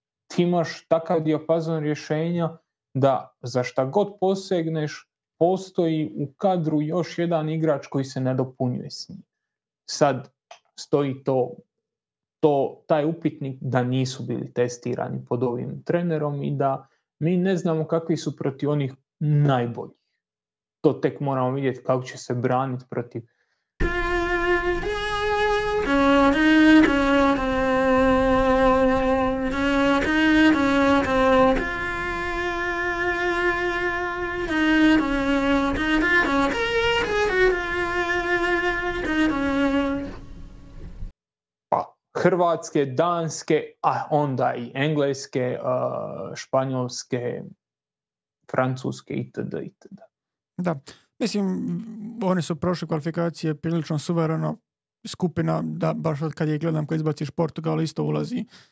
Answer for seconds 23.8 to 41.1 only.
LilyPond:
\new Staff \with { instrumentName = "cello" } { \time 4/4 \tempo 4 = 118 f'2 gis'2 | cis'4 dis'4 cis'4 c'4~ | c'2.~ c'16 cis'8.~ | cis'16 dis'4 cis'4 c'4 f'8.~ |
f'1~ | f'4 dis'4 cis'4. dis'8 | f'8 cis'8 ais'4 gis'8 fis'8 f'4~ | f'2 dis'8 cis'4. | }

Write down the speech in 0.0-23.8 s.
Ti imaš takav dijapazon rješenja da za šta god posegneš postoji u kadru još jedan igrač koji se ne dopunjuje s njim. Sad stoji to, to taj upitnik da nisu bili testirani pod ovim trenerom i da mi ne znamo kakvi su protiv onih najboljih. To tek moramo vidjeti kako će se braniti protiv